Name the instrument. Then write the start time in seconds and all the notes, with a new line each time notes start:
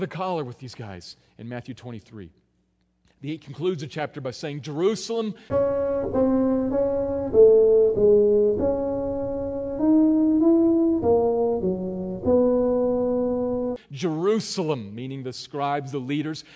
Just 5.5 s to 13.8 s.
tuba
5.50 C#4
6.13 C4
6.71 C#4
7.33 A3
7.95 G#3
8.58 C#4
9.79 D#4
10.40 E4
11.02 A#3
11.61 F#3
12.24 B3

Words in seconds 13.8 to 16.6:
Jerusalem, meaning the scribes, the leaders,